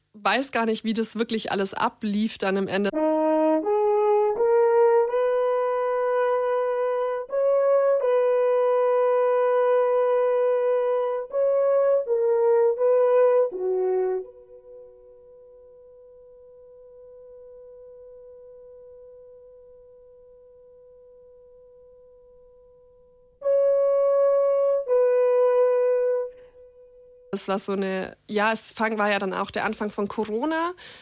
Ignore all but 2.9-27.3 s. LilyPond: \new Staff \with { instrumentName = "horn" } { \time 4/4 \tempo 4 = 82 dis'4 gis'4 ais'4 b'4~ | b'2 cis''4 b'4~ | b'2.~ b'8 cis''8~ | cis''8 ais'4 b'4 fis'4 b'8~ |
b'1~ | b'1~ | b'1 | cis''2 b'2 | }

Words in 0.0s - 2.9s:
weiß gar nicht, wie das wirklich alles ablief dann im Ende.